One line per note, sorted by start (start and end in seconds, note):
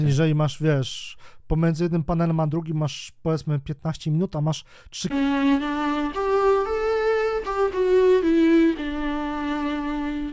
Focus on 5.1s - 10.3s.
5.10 5.60 C#4
5.60 6.12 D4
6.14 6.65 G4
6.65 7.43 A4
7.45 7.71 G4
7.73 8.22 F#4
8.22 8.74 E4
8.77 10.33 D4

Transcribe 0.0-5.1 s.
aniżeli masz, wiesz, pomiędzy jednym panelem a drugim masz, powiedzmy, 15 minut, a masz 3